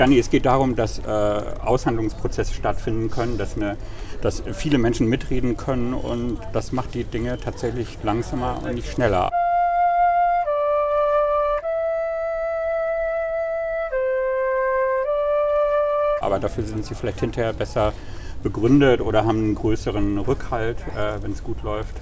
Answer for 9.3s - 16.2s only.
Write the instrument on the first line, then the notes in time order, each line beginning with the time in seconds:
flute
9.30 F5
10.45 D5
11.61 E5
13.90 C5
15.04 D5